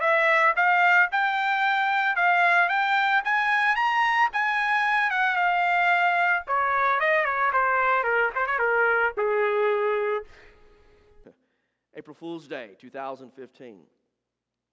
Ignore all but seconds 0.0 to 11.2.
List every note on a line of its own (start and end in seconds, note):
0.00 0.54 E5
0.56 1.09 F5
1.11 2.16 G5
2.16 2.69 F5
2.69 3.22 G5
3.24 3.75 G#5
3.75 4.29 A#5
4.32 5.10 G#5
5.10 5.35 F#5
5.35 6.43 F5
6.47 6.99 C#5
6.99 7.24 D#5
7.24 7.51 C#5
7.52 8.03 C5
8.03 8.30 A#4
8.35 8.46 C5
8.46 8.58 C#5
8.58 9.12 A#4
9.17 10.24 G#4